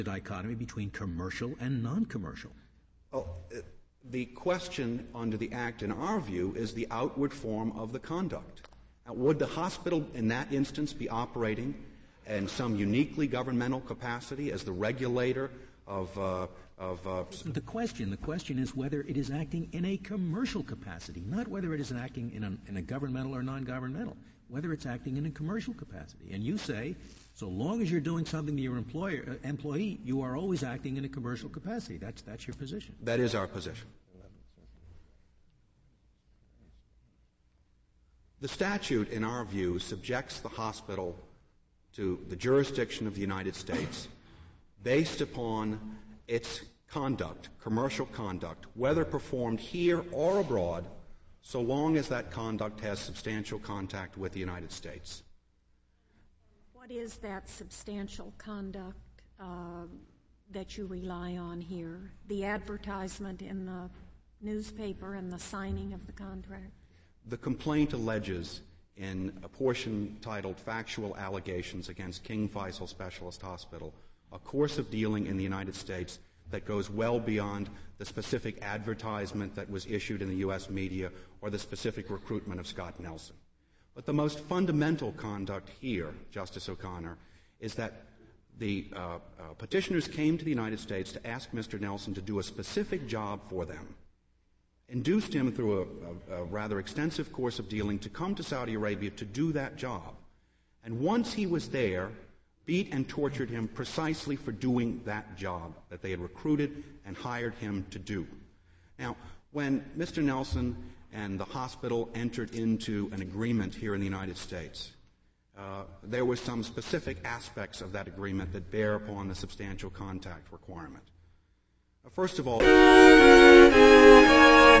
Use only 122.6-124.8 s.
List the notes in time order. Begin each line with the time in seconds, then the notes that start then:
122.60 D#4 F#4 A#4 F#5
123.17 C#4 F4
123.70 C4 D#4 G#4 G#5
124.26 A#3 C#5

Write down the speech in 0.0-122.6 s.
dichotomy between commercial and non-commercial. Well, uh, the question under the Act, in our view, is the outward form of the conduct. Now, would the hospital, in that instance, be operating in some uniquely governmental capacity as the regulator of, uh, of uh, the question. The question is whether it is acting in a commercial capacity, not whether it is acting in a, in a governmental or non-governmental. Whether it's acting in a commercial capacity. And you say, so long as you're doing something to your employer, uh, employee, you are always acting in a commercial capacity. That's that's your position. That is our position. The statute, in our view, subjects the hospital to the jurisdiction of the United States based upon its conduct, commercial conduct, whether performed here or abroad, so long as that conduct has substantial contact with the United States. What is that substantial conduct uh, that you rely on here? The advertisement in the newspaper and the signing of the contract? The complaint alleges in a portion titled Factual Allegations Against King Faisal Specialist Hospital a course of dealing in the United States that goes well beyond the specific advertisement that was issued in the U.S. media or the specific recruitment of Scott Nelson. But the most fundamental conduct here, Justice O'Connor, is that the uh, uh, petitioners came to the United States to ask Mr. Nelson to do a specific job for them, induced him through a, a, a rather extensive course of dealing to come to Saudi Arabia to do that job. And once he was there, beat and tortured him precisely for doing that job that they had recruited and hired him to do. Now, when Mr. Nelson and the hospital entered into an agreement here in the United States, uh, there were some specific aspects of that agreement that bear upon the substantial contact requirement. Uh, first of all,